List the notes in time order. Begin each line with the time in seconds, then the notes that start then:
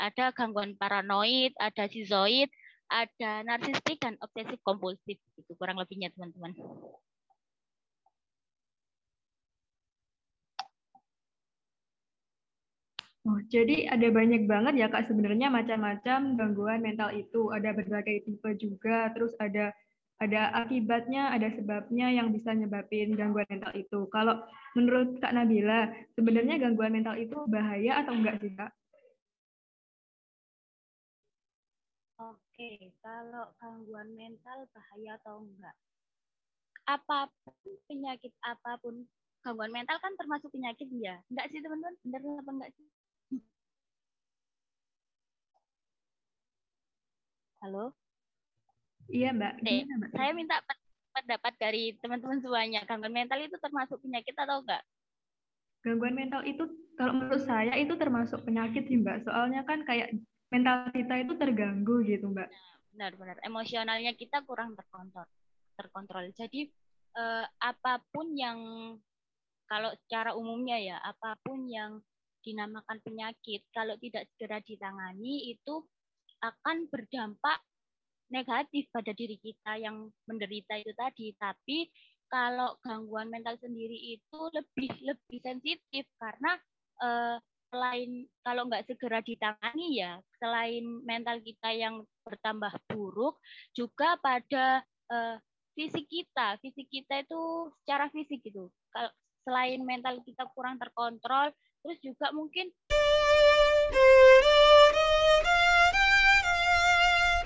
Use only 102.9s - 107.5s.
102.90 D5
103.93 C5
104.41 D5
104.92 D#5
105.44 F5
105.93 G5
106.42 F5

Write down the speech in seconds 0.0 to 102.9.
Ada gangguan paranoid, ada sizoid, ada narsistik dan obsesif kompulsif itu kurang lebihnya teman-teman. Oh, jadi ada banyak banget ya Kak sebenarnya macam-macam gangguan mental itu. Ada berbagai tipe juga, terus ada ada akibatnya, ada sebabnya yang bisa nyebabin gangguan mental itu. Kalau menurut Kak Nabila, sebenarnya gangguan mental itu bahaya atau enggak sih Kak? Oke, kalau gangguan mental bahaya atau enggak? Apa pun penyakit apa pun, gangguan mental kan termasuk penyakit ya. Enggak sih teman-teman? Benar apa enggak sih? Halo? Iya, Mbak. Gimana, Mbak? Saya minta pendapat dari teman-teman semuanya. Gangguan mental itu termasuk penyakit atau enggak? Gangguan mental itu, kalau menurut saya itu termasuk penyakit sih, Mbak. Soalnya kan kayak mental kita itu terganggu gitu, Mbak. Benar-benar. Emosionalnya kita kurang terkontrol. Terkontrol. Jadi, eh, apa pun yang, kalau secara umumnya ya, apa pun yang dinamakan penyakit, kalau tidak segera ditangani, itu akan berdampak negatif pada diri kita yang menderita itu tadi. Tapi kalau gangguan mental sendiri itu lebih lebih sensitif karena eh, selain kalau nggak segera ditangani ya, selain mental kita yang bertambah buruk, juga pada eh, fisik kita, fisik kita itu secara fisik gitu. Kalau selain mental kita kurang terkontrol, terus juga mungkin